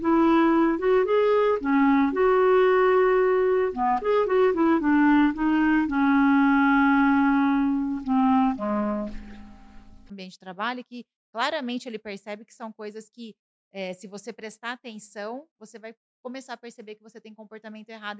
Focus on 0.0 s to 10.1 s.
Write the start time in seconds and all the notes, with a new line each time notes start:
0.00 E4
0.78 F#4
1.05 G#4
1.60 C#4
2.12 F#4
3.72 B3
4.01 G#4
4.26 F#4
4.53 E4
4.79 D4
5.34 D#4
5.87 C#4
8.03 C4
8.55 G#3